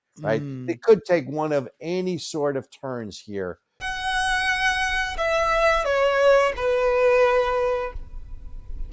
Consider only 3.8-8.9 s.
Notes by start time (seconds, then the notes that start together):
3.80 F#5
5.17 E5
5.84 C#5
6.56 B4